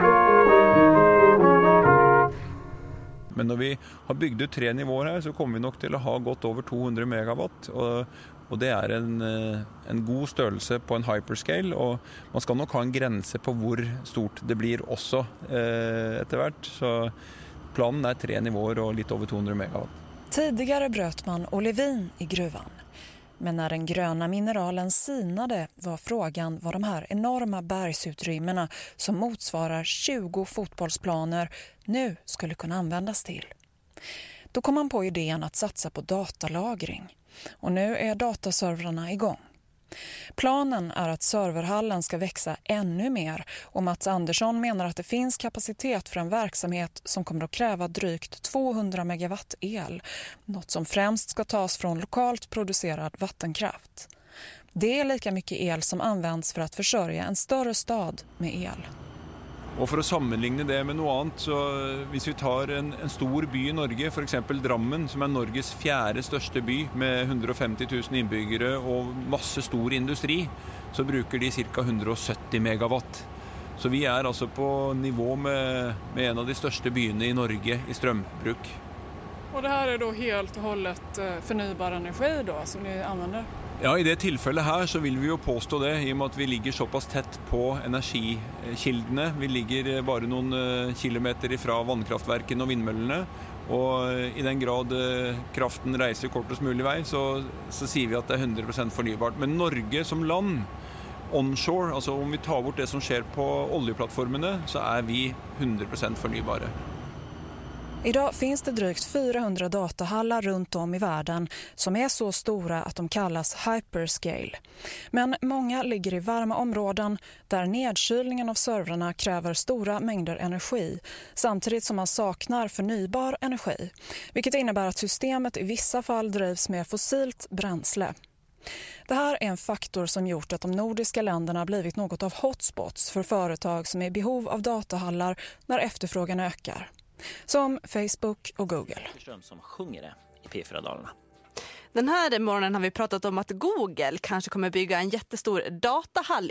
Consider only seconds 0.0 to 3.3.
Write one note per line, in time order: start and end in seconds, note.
0.00 0.25 A#3
0.00 0.45 F4
0.00 0.92 A#4
0.00 0.93 C#5
0.25 0.48 G#3
0.48 0.71 G3
0.48 1.39 D#4
0.72 0.95 D#3
0.92 1.16 G#3
0.92 2.29 G#4
0.92 1.39 C5
1.16 1.37 G3
1.37 1.83 F3
1.37 1.62 C#4
1.37 1.82 C#5
1.62 1.85 D#4
1.82 2.30 C#3
1.82 2.30 F4
1.82 2.27 A#4